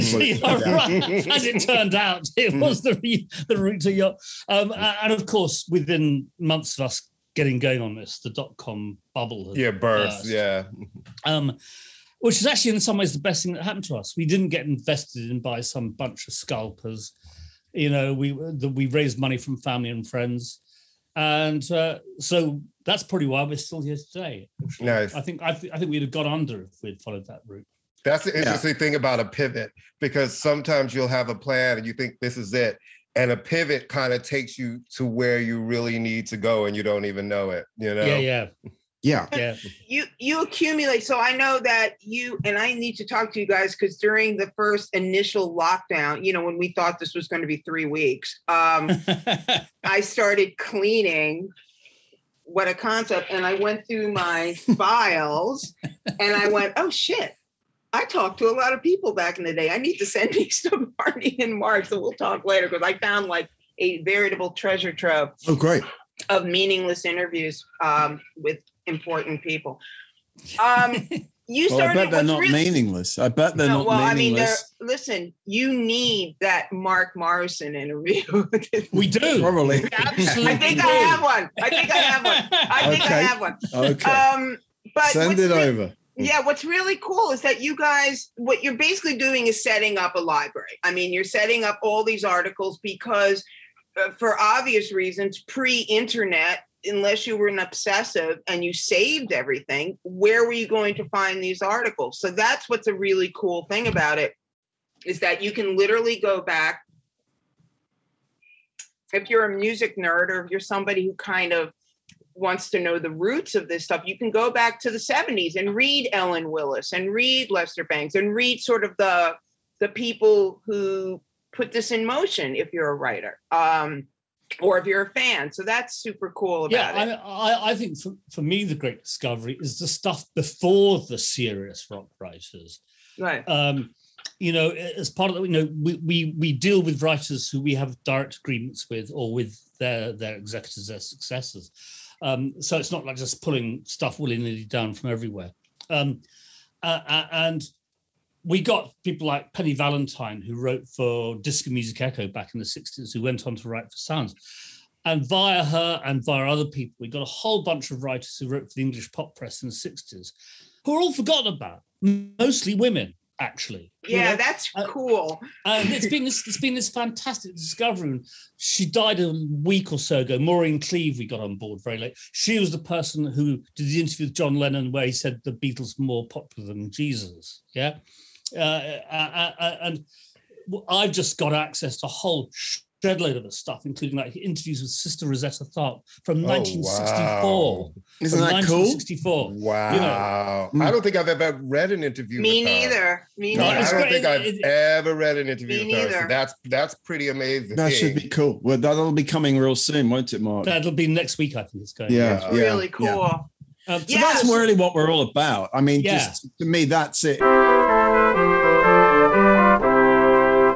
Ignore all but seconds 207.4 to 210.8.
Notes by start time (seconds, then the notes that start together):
207.40 C4 E4 G4 C5
207.65 B3
207.87 A3 A4
208.12 B4
208.34 F3 G4 C5
208.61 E3
208.82 F3 A4 D5
209.08 D3
209.31 G3 G4 B4
209.56 F4
209.79 C3 E4 G4 C5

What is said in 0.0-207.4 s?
is what Yeah, yeah. As it turned out, it was the the route to yacht. Um, and of course, within months of us getting going on this, the dot com bubble. had Yeah, burst. burst. Yeah. um, which is actually in some ways the best thing that happened to us. We didn't get invested in by some bunch of scalpers. You know, we the, we raised money from family and friends, and uh, so that's probably why we're still here today. Nice. I think I, th- I think we'd have gone under if we'd followed that route. That's the interesting thing about a pivot because sometimes you'll have a plan and you think this is it. And a pivot kind of takes you to where you really need to go and you don't even know it, you know? Yeah, yeah, Yeah. yeah. you you accumulate so i know that you and i need to talk to you guys because during the first initial lockdown you know when we thought this was going to be three weeks um i started cleaning what a concept. And I went through my files and I went, oh shit. I talked to a lot of people back in the day. I need to send these to Barney and Mark. So we'll talk later because I found like a veritable treasure trove Oh, great. of meaningless interviews um, with important people. Um, you Well, I bet they're not really- meaningless. I bet they're no, not well, I mean, they're, listen, you need that Mark Morrison interview. We do. Probably. Absolutely. I think do. I have one. I think I have one. I think I have one. Okay. Um, but Send it re- over. Yeah, what's really cool is that you guys, what you're basically doing is setting up a library. I mean, you're setting up all these articles because, uh, for obvious reasons, pre internet, unless you were an obsessive and you saved everything, where were you going to find these articles? So that's what's a really cool thing about it is that you can literally go back. If you're a music nerd or if you're somebody who kind of wants to know the roots of this stuff, you can go back to the 70s and read Ellen Willis and read Lester Bangs and read sort of the the people who put this in motion if you're a writer. Um, or if you're a fan. So that's super cool Yeah, about I, it. I, I think for, for me, the great discovery is the stuff before the serious rock writers. Right. Um, you know, as part of the, you know, we, we we deal with writers who we have direct agreements with, or with their their executors, their successors. Um, so it's not like just pulling stuff willy nilly down from everywhere. Um, uh, uh, and we got people like Penny Valentine, who wrote for Disc and Music Echo back in the 60s, who went on to write for Sounds. And via her and via other people, we got a whole bunch of writers who wrote for the English pop press in the 60s, who are all forgotten about, mostly women, actually. Yeah, that's Uh, cool. and it's been this it's been this fantastic discovery. She died a week or so ago. Maureen Cleave, we got on board very late. She was the person who did the interview with John Lennon where he said the Beatles were more popular than Jesus. Yeah, uh, uh, uh, and I've just got access to a whole shed load of the stuff, including like interviews with Sister Rosetta Tharpe from Oh, 1964. wow. Isn't From that cool? 1964. Wow. Mm. I don't think I've ever read an interview Me with neither. Me No, No, I don't great. think I've It- it- ever read an interview Me with her. So neither. that's that's pretty amazing. That should be cool. Well, that'll be coming real soon, won't it, Mark? That'll be next week, I think it's going. yeah, Yeah. yeah, really yeah. Cool. Um, So Yeah. that's really what we're all about. I mean, Yeah. just to me, that's it.